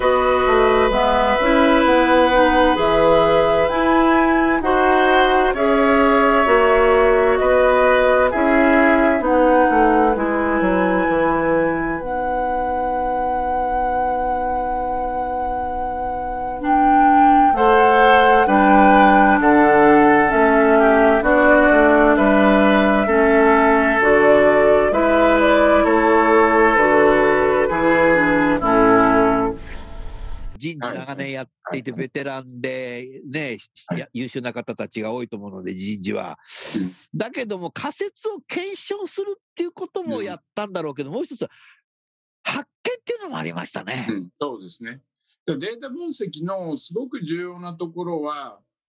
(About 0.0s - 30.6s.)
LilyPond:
<<
  \new Staff \with { instrumentName = "flute" } { \time 4/4 \tempo 4 = 65 dis''4 e''4 fis''4 e''4 | gis''4 fis''4 e''2 | dis''4 e''4 fis''4 gis''4~ | gis''4 fis''2.~ |
fis''2 g''4 fis''4 | g''4 fis''4 e''4 d''4 | e''2 d''4 e''8 d''8 | cis''4 b'2 a'4 | }
  \new Staff \with { instrumentName = "oboe" } { \time 4/4 b'1~ | b'4 c''4 cis''2 | b'4 gis'4 b'2~ | b'1~ |
b'2. c''4 | b'4 a'4. g'8 fis'4 | b'4 a'2 b'4 | a'2 gis'4 e'4 | }
  \new Staff \with { instrumentName = "clarinet" } { \time 4/4 fis'4 b8 e'4 dis'8 gis'4 | e'4 fis'4 gis'4 fis'4~ | fis'4 e'4 dis'4 e'4~ | e'4 dis'2.~ |
dis'2 d'4 a'4 | d'2 cis'4 d'4~ | d'4 cis'4 fis'4 e'4~ | e'4 fis'4 e'8 d'8 cis'4 | }
  \new Staff \with { instrumentName = "bassoon" } { \time 4/4 b8 a8 gis8 cis'8 b4 e4 | e'4 dis'4 cis'4 ais4 | b4 cis'4 b8 a8 gis8 fis8 | e4 b2.~ |
b2. a4 | g4 d4 a4 b8 a8 | g4 a4 d4 gis4 | a4 d4 e4 a,4 | }
>>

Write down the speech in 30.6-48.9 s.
人事長年やっていて、ベテランでね、優秀な方たちが多いと思うので、人事は。だけども仮説を検証するっていうこともやったんだろうけど、もう一つ、発見っていうのもありましたね。うん、そうですね。データ分析のすごく重要なところは、